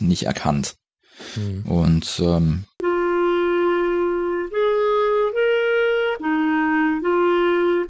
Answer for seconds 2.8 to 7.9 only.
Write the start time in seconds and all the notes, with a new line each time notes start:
2.80 F4
4.50 G#4
5.32 A#4
6.20 D#4
7.01 F4